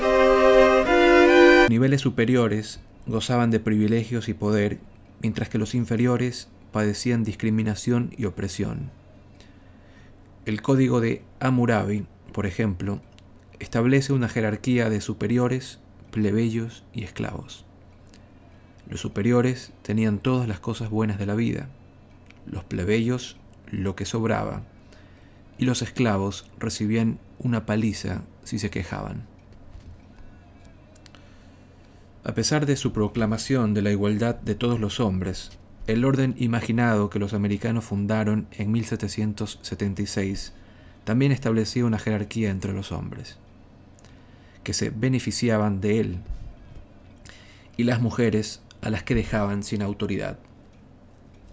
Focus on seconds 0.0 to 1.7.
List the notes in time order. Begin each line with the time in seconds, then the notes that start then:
0.00 C4 G4 C5 D#5
0.84 D4 F4 B4 F5
1.27 G5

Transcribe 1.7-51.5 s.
niveles superiores gozaban de privilegios y poder, mientras que los inferiores padecían discriminación y opresión. El código de Hammurabi, por ejemplo, establece una jerarquía de superiores, plebeyos y esclavos. Los superiores tenían todas las cosas buenas de la vida, los plebeyos lo que sobraba, y los esclavos recibían una paliza si se quejaban. A pesar de su proclamación de la igualdad de todos los hombres, el orden imaginado que los americanos fundaron en 1776 también establecía una jerarquía entre los hombres, que se beneficiaban de él, y las mujeres a las que dejaban sin autoridad.